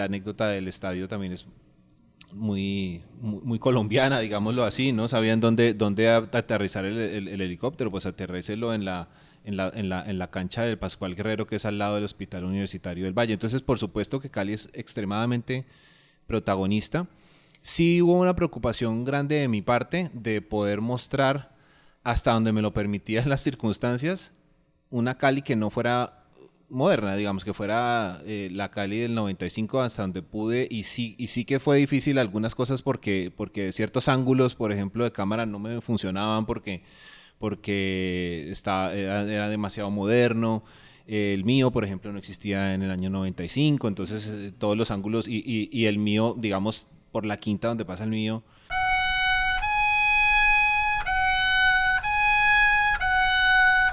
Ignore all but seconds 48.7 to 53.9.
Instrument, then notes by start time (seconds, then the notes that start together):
oboe
48.70 F#5
49.61 G#5
51.05 F#5
52.03 G#5
53.00 F#5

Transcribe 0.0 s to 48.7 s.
anécdota del estadio también es muy, muy, colombiana, digámoslo así, ¿no? Sabían dónde, dónde aterrizar el helicóptero, pues aterrícelo en la, en, la, en, la, en la cancha del Pascual Guerrero, que es al lado del Hospital Universitario del Valle. Entonces, por supuesto que Cali es extremadamente protagonista. Sí hubo una preocupación grande de mi parte de poder mostrar hasta donde me lo permitían las circunstancias una Cali que no fuera moderna, digamos, que fuera eh, la Cali del 95 hasta donde pude y sí, y sí que fue difícil algunas cosas porque, porque ciertos ángulos, por ejemplo, de cámara no me funcionaban porque, porque estaba, era, demasiado moderno. El mío, por ejemplo, no existía en el año 95, entonces eh, todos los ángulos y el mío, digamos, por la quinta donde pasa el mío,